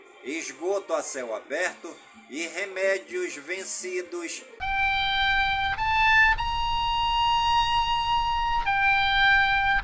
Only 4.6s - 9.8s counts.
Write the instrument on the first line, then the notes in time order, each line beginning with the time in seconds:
oboe
4.60 G5
5.77 A5
6.37 A#5
8.65 G5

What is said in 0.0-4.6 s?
esgoto a céu aberto e remédios vencidos